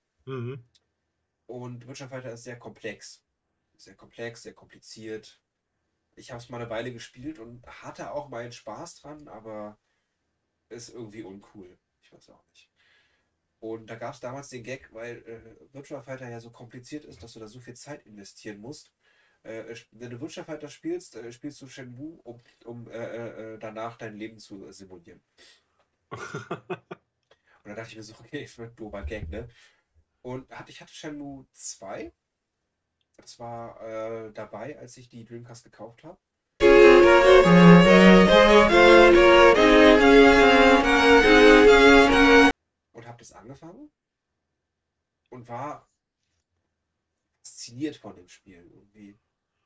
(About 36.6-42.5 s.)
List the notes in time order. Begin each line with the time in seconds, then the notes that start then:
36.60 C#4 F4 G#4 C#5
36.81 C4
37.03 A#3 A#4
37.22 F#4 C5
37.43 F3 G#4 C#5
37.84 F#3 A#4 D#5
38.27 G#3 G#4 C5
38.48 C#5
38.68 A3 F4 C5 F5
39.14 A#3 A#4 C#5
39.54 C4 D#4 G#4 D#5
39.98 C#4 F5
40.40 C4
40.80 A#3 A#4 F#5
41.22 C4 D#4 G#4
41.65 C#4 F5
42.08 A#3 A#4 F#5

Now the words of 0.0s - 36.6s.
Mhm. Und Virtua Fighter ist sehr komplex. Sehr komplex, sehr kompliziert. Ich habe es mal eine Weile gespielt und hatte auch meinen Spaß dran, aber ist irgendwie uncool. Ich weiß auch nicht. Und da gab es damals den Gag, weil äh, Virtua Fighter ja so kompliziert ist, dass du da so viel Zeit investieren musst. Äh, wenn du Virtua Fighter spielst, äh, spielst du Shenmue, um, um äh, äh, danach dein Leben zu äh, simulieren. Und da dachte ich mir so, okay, für ein dober Gag, ne? Und hatte, ich hatte Shenmue 2. Das war äh, dabei, als ich die Dreamcast gekauft habe.